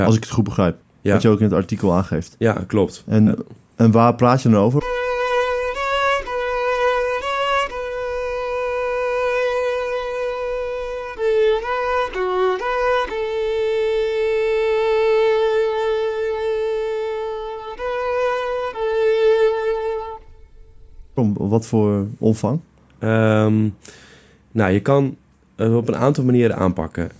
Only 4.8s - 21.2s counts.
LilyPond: \new Staff \with { instrumentName = "violin" } { \time 4/4 \tempo 4 = 125 b'2 cis''4 b'4~ | b'4 cis''4 b'2~ | b'1~ | b'4~ b'16 a'4 b'4 fis'8.~ |
fis'16 b'4 a'2~ a'8.~ | a'1~ | a'2. b'4~ | b'4 a'2. | }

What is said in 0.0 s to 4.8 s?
Als ik het goed begrijp. Ja. Wat je ook in het artikel aangeeft. Ja, klopt. En, ja. en waar praat je dan over?